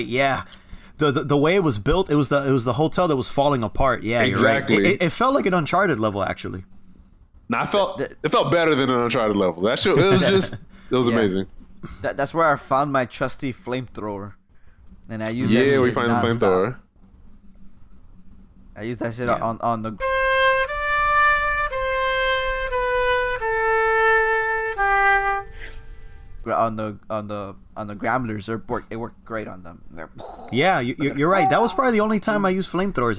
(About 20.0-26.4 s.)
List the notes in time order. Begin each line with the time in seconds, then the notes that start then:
20.00 C5
20.67 D5
21.70 C5
22.70 B4
23.40 A4
24.76 G4